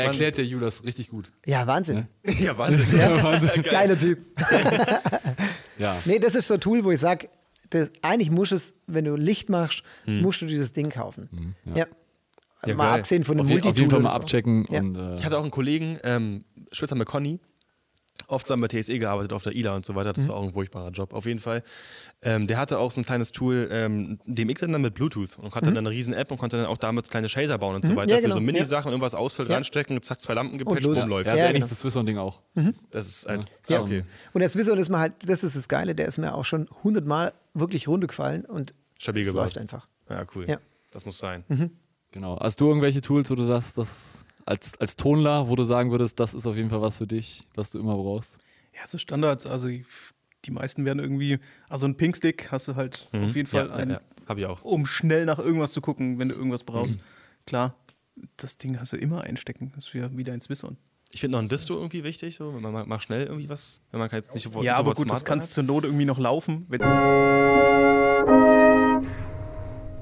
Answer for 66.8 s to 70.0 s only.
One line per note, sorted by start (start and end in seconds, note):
66.80 67.54 C#3
66.80 68.26 C#4
66.80 69.01 G#4
66.80 68.25 F5
67.54 68.26 C#4
68.27 69.00 C4
68.27 69.02 D#4
68.27 68.99 D#5